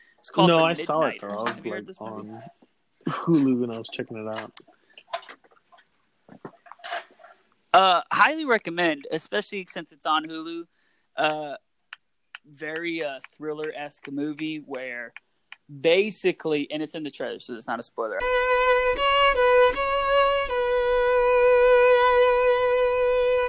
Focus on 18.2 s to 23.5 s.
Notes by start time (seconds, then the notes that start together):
18.20 B4
18.96 C#5
19.35 B4
19.75 C#5
20.48 B4